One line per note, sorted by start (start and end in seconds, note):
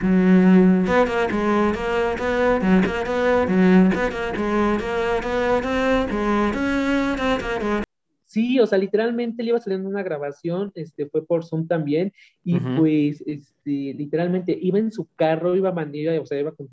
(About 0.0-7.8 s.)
0.02 0.87 F#3
0.87 1.07 B3
1.07 1.28 A#3
1.31 1.74 G#3
1.74 2.17 A#3
2.18 2.61 B3
2.61 2.83 F#3
2.85 3.06 A#3
3.06 3.47 B3
3.47 3.91 F#3
3.94 4.11 B3
4.11 4.33 A#3
4.36 4.79 G#3
4.79 5.22 A#3
5.22 5.63 B3
5.63 6.06 C4
6.10 6.53 G#3
6.53 7.18 C#4
7.18 7.40 C4
7.40 7.60 A#3
7.60 7.82 G#3